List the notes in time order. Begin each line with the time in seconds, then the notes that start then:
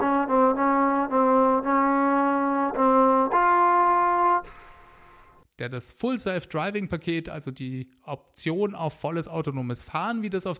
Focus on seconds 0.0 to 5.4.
0.00 C#4
0.27 C4
0.55 C#4
1.09 C4
1.63 C#4
2.75 C4
3.32 F4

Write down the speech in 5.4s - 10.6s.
der das Full Self-Driving Paket, also die Option auf volles autonomes Fahren, wie das auf